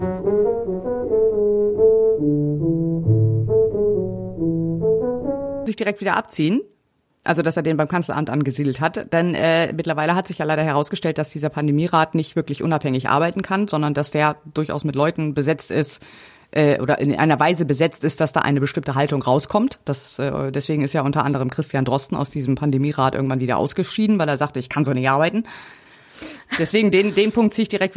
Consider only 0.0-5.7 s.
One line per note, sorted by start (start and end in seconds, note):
0.00 0.21 F#3
0.24 0.45 G#3
0.45 0.65 A#3
0.65 0.84 F#3
0.84 1.06 B3
1.10 1.30 A3
1.30 1.74 G#3
1.76 2.17 A3
2.17 2.60 D3
2.60 3.03 E3
3.05 3.48 A2
3.48 3.69 A3
3.73 3.93 G#3
3.93 4.37 F#3
4.37 4.80 E3
4.80 5.00 A3
5.00 5.22 B3
5.24 5.66 C#4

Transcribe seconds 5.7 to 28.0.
ich direkt wieder abziehen also dass er den beim Kanzleramt angesiedelt hat. Denn äh, mittlerweile hat sich ja leider herausgestellt, dass dieser Pandemierat nicht wirklich unabhängig arbeiten kann, sondern dass der durchaus mit Leuten besetzt ist äh, oder in einer Weise besetzt ist, dass da eine bestimmte Haltung rauskommt. Das, äh, deswegen ist ja unter anderem Christian Drosten aus diesem Pandemierat irgendwann wieder ausgeschieden, weil er sagte, ich kann so nicht arbeiten. Deswegen den, den Punkt ziehe ich direkt